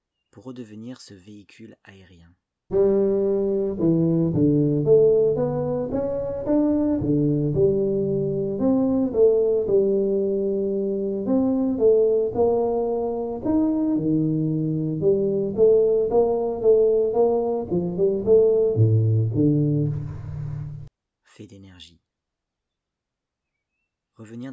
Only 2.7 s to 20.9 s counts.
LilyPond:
\new Staff \with { instrumentName = "tuba" } { \time 4/4 \tempo 4 = 112 g2 e4 d4 | a4 b4 cis'4 d'4 | d4 g2 c'4 | a4 g2. |
c'4 a4 ais2 | dis'4 dis2 g4 | a4 ais4 a4 ais4 | f8 g8 a4 a,4 d4 | }